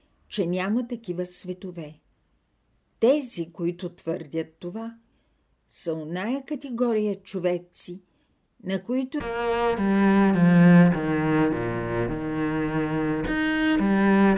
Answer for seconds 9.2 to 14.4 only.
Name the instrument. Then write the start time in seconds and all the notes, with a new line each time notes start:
cello
9.20 A#3
9.77 G3
10.34 F3
10.94 D#3
11.51 A#2
12.08 D#3
13.27 D#4
13.79 G3